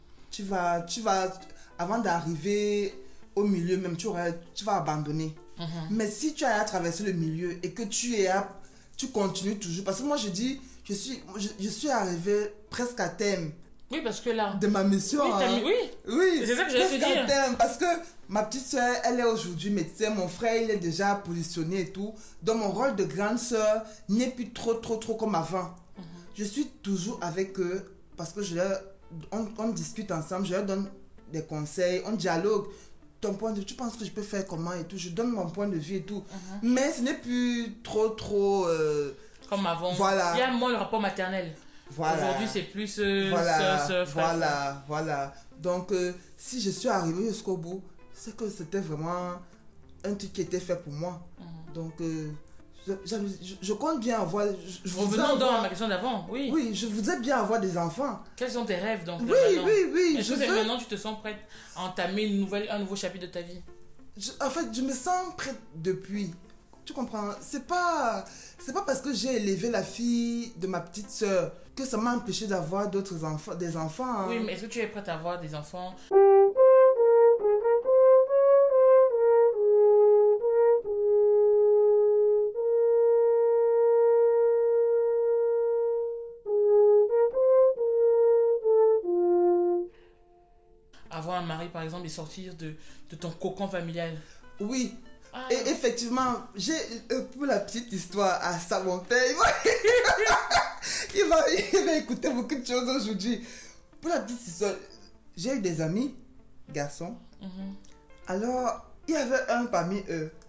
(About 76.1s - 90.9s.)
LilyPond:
\new Staff \with { instrumentName = "horn" } { \time 4/4 \tempo 4 = 139 g'4 c''4 ais'4 gis'8 ais'8 | c''4 cis''4 c''4 ais'4 | gis'2 ais'4 gis'4~ | gis'2. ais'4~ |
ais'1~ | ais'1 | gis'4. ais'8 c''4 ais'4~ | ais'4 a'4 f'2 | }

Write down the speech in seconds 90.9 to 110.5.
avoir un mari par exemple et sortir de, de ton cocon familial? Oui, Ah, Et effectivement, j'ai pour la petite histoire à ça, mon père, il va, il va, il va écouter beaucoup de choses aujourd'hui. Pour la petite histoire, j'ai eu des amis, garçons. mhm. Alors, il y avait un parmi eux